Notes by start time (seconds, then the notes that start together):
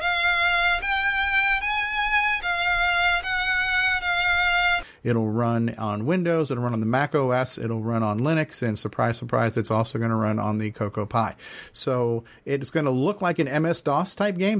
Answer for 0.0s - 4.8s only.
0.00 F5
0.81 G5
1.61 G#5
2.42 F5
3.23 F#5
4.01 F5